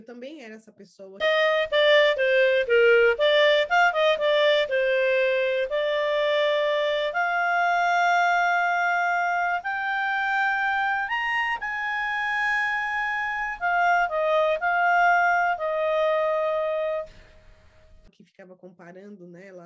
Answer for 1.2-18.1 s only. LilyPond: \new Staff \with { instrumentName = "clarinet" } { \time 4/4 \tempo 4 = 121 dis''4 d''4 c''4 ais'4 | d''4 f''8 dis''8 d''4 c''4~ | c''4 d''2. | f''1~ |
f''4 g''2. | ais''4 gis''2.~ | gis''4 f''4 dis''4 f''4~ | f''4 dis''2. | }